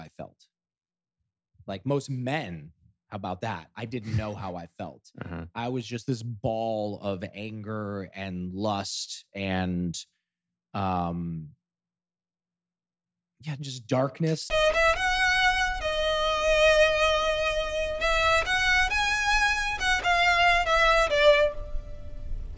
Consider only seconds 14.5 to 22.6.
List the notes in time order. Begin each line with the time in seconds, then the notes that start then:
14.50 D#5
14.73 E5
14.95 F#5
15.80 D#5
18.00 E5
18.46 F#5
18.90 G#5
19.79 F#5
20.03 F5
20.65 E5
21.09 D5